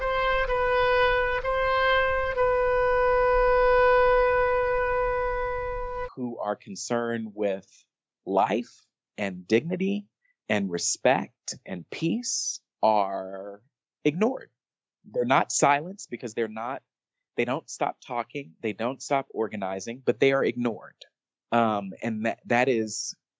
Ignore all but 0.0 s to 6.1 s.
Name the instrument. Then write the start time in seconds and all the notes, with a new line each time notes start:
oboe
0.00 C5
0.47 B4
1.43 C5
2.35 B4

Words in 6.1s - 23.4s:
who are concerned with life and dignity and respect and peace are ignored. They're not silenced because they're not, they don't stop talking. They don't stop organizing, but they are ignored. Um, and that, that is